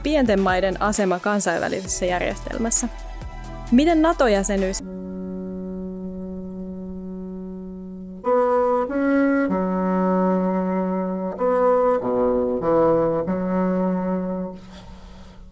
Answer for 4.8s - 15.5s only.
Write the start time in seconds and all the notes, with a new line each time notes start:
4.80 F#3
8.23 B3
8.88 C#4
9.48 F#3
11.37 B3
12.00 B2
12.60 E3
13.26 F#3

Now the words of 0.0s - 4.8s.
pienten maiden asema kansainvälisessä järjestelmässä– Miten NATO-jäsenyys